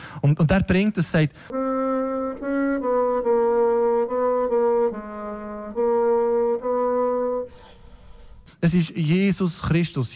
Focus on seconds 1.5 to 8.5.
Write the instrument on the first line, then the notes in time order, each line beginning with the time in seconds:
bassoon
1.50 C4
2.40 C#4
2.80 B3
3.23 A#3
4.07 B3
4.48 A#3
4.90 G#3
5.74 A#3
6.60 B3